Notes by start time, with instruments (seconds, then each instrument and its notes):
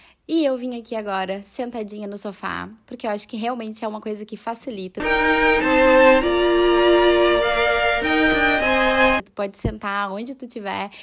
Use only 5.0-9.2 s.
5.00 cello D#4, viola D#4, violin A#4 G5
5.60 cello C4, violin C5 A5
6.20 cello A#3, viola F4, violin D5 A#5
7.39 viola A#4, violin F5
8.01 cello D#4, violin D#5 G5
8.32 cello D4
8.60 cello C4, viola C5, violin G#5